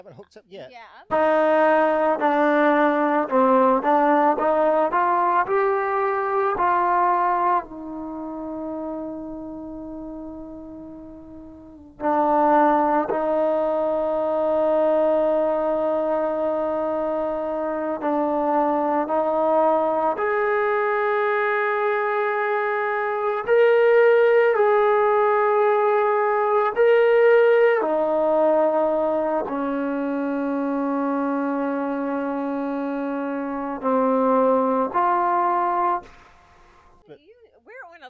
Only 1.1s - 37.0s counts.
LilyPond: \new Staff \with { instrumentName = "trombone" } { \time 4/4 \tempo 4 = 55 dis'4 d'4 c'8 d'8 dis'8 f'8 | g'4 f'4 dis'2~ | dis'2 d'4 dis'4~ | dis'2.~ dis'8 d'8~ |
d'8 dis'4 gis'2~ gis'8~ | gis'8 ais'4 gis'2 ais'8~ | ais'8 dis'4. cis'2~ | cis'2 c'4 f'4 | }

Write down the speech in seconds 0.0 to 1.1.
haven't hooked up yet. Yeah, I'm,